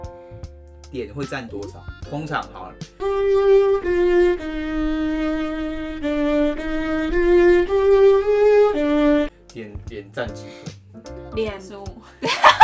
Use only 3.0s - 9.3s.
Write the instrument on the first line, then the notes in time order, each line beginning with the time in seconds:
viola
3.00 G4
3.83 F4
4.38 D#4
6.01 D4
6.58 D#4
7.11 F4
7.68 G4
8.22 G#4
8.73 D4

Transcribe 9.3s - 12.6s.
脸脸占几分？脸书。